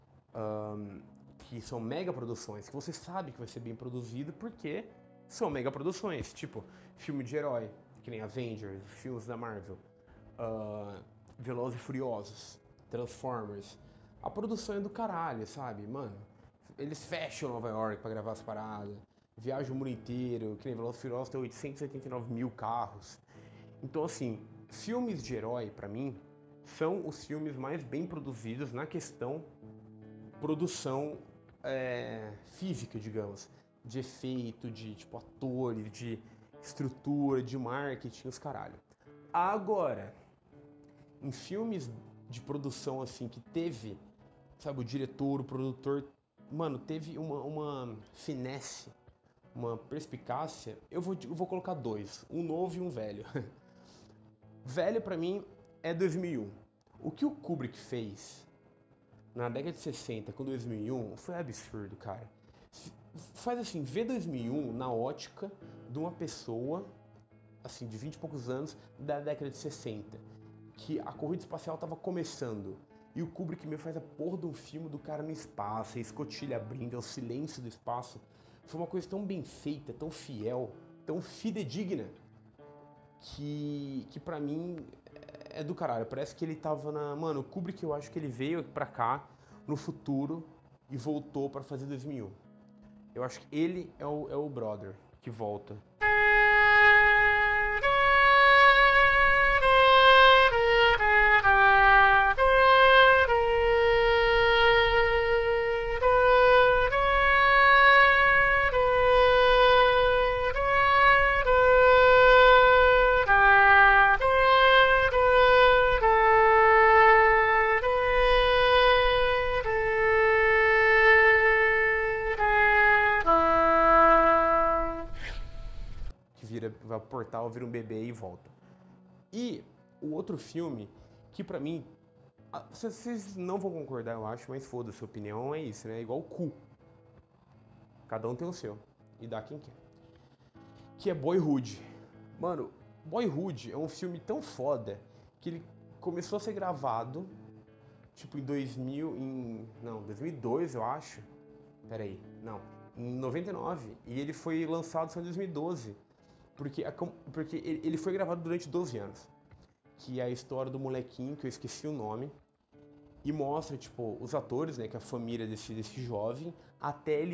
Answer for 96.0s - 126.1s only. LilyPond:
\new Staff \with { instrumentName = "oboe" } { \time 4/4 \tempo 4 = 66 gis'2 cis''2 | c''4 ais'8 gis'8 g'4 c''4 | ais'2. b'4 | cis''2 b'2 |
cis''4 b'2 g'4 | c''4 b'4 a'2 | b'2 a'2~ | a'4 gis'4 e'2 | }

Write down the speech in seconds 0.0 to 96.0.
um, que são mega produções, que você sabe que vai ser bem produzido porque são mega produções, tipo filme de herói, que nem Avengers, filmes da Marvel, uh, Velozes e Furiosos, Transformers. A produção é do caralho, sabe? Mano, eles fecham Nova York para gravar as paradas, viajam o mundo inteiro, que nem Velozes e Furiosos tem 889 mil carros. Então, assim, filmes de herói, para mim, são os filmes mais bem produzidos na questão produção é, física, digamos, de efeito, de tipo atores, de estrutura, de marketing, os caralho. Agora, em filmes de produção assim que teve, sabe, o diretor, o produtor, mano, teve uma, uma finesse, uma perspicácia, eu vou, eu vou colocar dois, um novo e um velho. velho para mim é 2001. O que o Kubrick fez na década de 60 com 2001 foi absurdo, cara. Faz assim, vê 2001 na ótica de uma pessoa, assim, de 20 e poucos anos, da década de 60, que a corrida espacial estava começando. E o Kubrick me faz a porra de um filme do cara no espaço, a escotilha abrindo, é o silêncio do espaço. Foi uma coisa tão bem feita, tão fiel, tão fidedigna, que, que para mim é do caralho. Parece que ele tava na. Mano, o Kubrick eu acho que ele veio pra cá no futuro e voltou para fazer 2001. Eu acho que ele é o, é o brother que volta,